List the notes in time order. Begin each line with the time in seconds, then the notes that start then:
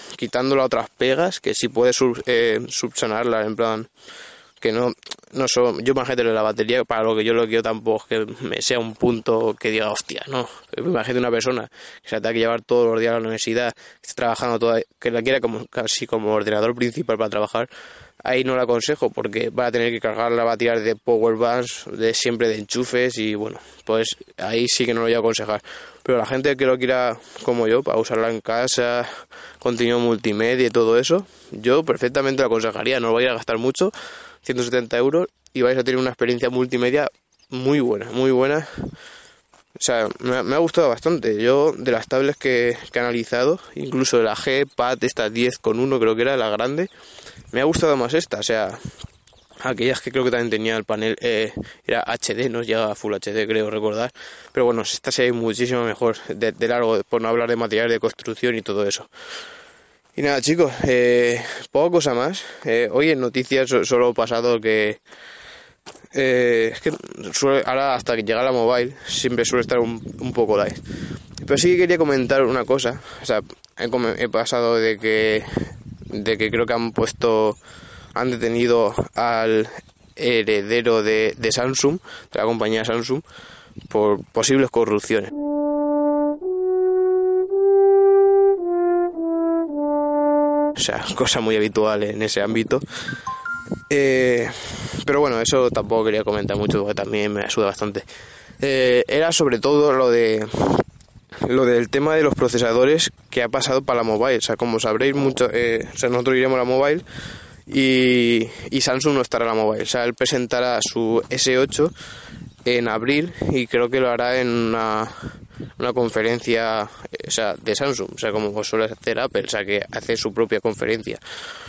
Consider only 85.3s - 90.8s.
85.30 D4
86.41 F#4
87.48 G4
88.56 F4
89.13 E4
89.67 D4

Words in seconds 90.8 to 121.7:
O sea, cosa muy habitual en ese ámbito. Eh, pero bueno, eso tampoco quería comentar mucho porque también me ayuda bastante. Eh, era sobre todo lo de lo del tema de los procesadores que ha pasado para la mobile. O sea, como sabréis, mucho, eh, o sea, nosotros iremos a la mobile y, Samsung no estará en la mobile. O sea, él presentará su S8 en abril y creo que lo hará en una, una conferencia eh, o sea, de Samsung. O sea, como suele hacer Apple, o sea, que hace su propia conferencia.